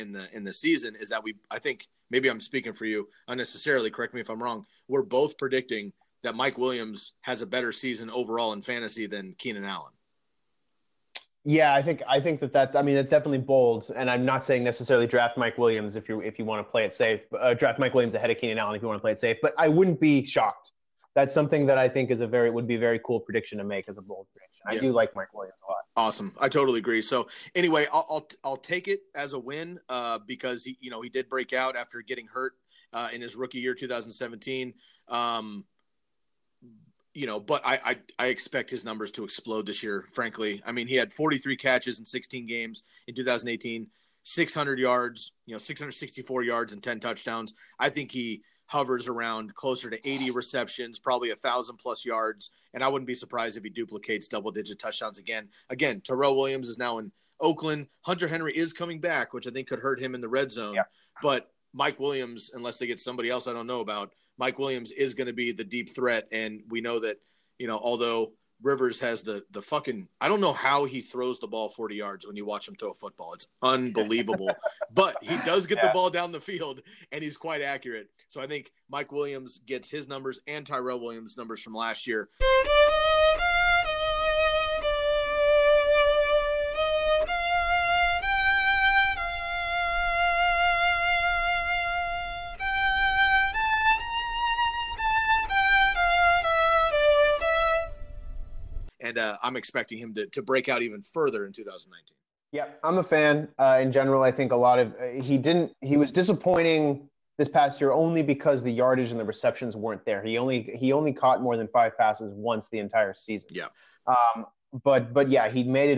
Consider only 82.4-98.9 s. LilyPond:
\new Staff \with { instrumentName = "violin" } { \time 4/4 \tempo 4 = 124 c''8 d''8 dis''4 f''4 dis''4~ | dis''4 d''2.~ | d''4 dis''4 f''2 | g''2 f''2~ |
f''1~ | f''4 g''2 a''4 | ais''2 a''4 g''4 | f''4 e''4 d''4 e''4 | }